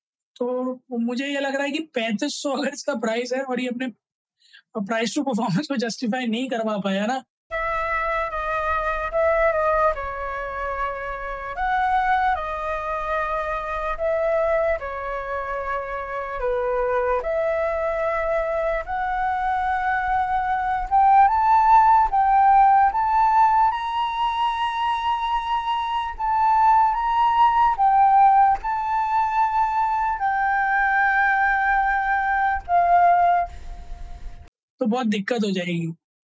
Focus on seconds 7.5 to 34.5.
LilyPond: \new Staff \with { instrumentName = "flute" } { \time 4/4 \tempo 4 = 74 e''4 dis''4 e''8 dis''8 cis''4~ | cis''4 fis''4 dis''2 | e''4 cis''2 b'4 | e''2 fis''2~ |
fis''8 g''8 a''4 g''4 a''4 | ais''2. a''4 | ais''4 g''4 a''2 | g''2. f''4 | }